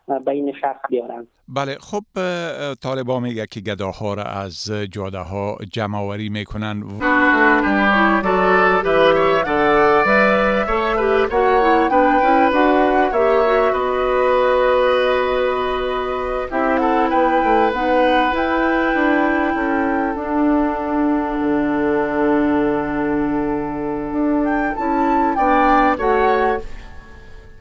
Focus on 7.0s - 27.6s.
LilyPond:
<<
  \new Staff \with { instrumentName = "flute" } { \time 4/4 \tempo 4 = 98 b'4. cis''8 d''4 e''4 | fis''4 e''2 fis''4 | g''4 fis''4 e''4 dis''4~ | dis''2.~ dis''8 e''8 |
fis''8 g''4 fis''4 g''4.~ | g''4. fis''2~ fis''8~ | fis''1~ | fis''8 g''8 a''4 g''4 fis''4 | }
  \new Staff \with { instrumentName = "oboe" } { \time 4/4 fis'4 g'4 a'4 b'8 cis''8 | d''2 cis''8 b'8 cis''4 | b'2 cis''4 b'4~ | b'2.~ b'8 g'8 |
a'8 b'2.~ b'8~ | b'8 a'2.~ a'8~ | a'1~ | a'2 d''4 cis''4 | }
  \new Staff \with { instrumentName = "clarinet" } { \time 4/4 d'4. e'8 fis'4 g'4 | a'4 b'4 a'8 g'8 fis'8 e'8 | d'8 e'8 fis'4 g'8 fis'4.~ | fis'2.~ fis'8 e'8~ |
e'4. dis'4 e'4.~ | e'4. d'2~ d'8~ | d'1~ | d'4 e'4 d'4 fis'4 | }
  \new Staff \with { instrumentName = "bassoon" } { \time 4/4 b8 a8 g4 fis4 e4 | d4 g4 a4 ais4 | b8 cis'8 d'4 ais4 b4~ | b2.~ b8 c'8~ |
c'8 b8 a8 b4 e'4 d'8~ | d'8 cis'4 d'2 d8~ | d1 | d'4 cis'4 b4 a4 | }
>>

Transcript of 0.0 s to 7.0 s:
به این نشست بیارند. بله خب طالبان میگه که گداها را از جاده ها جمع آوری می‌کنن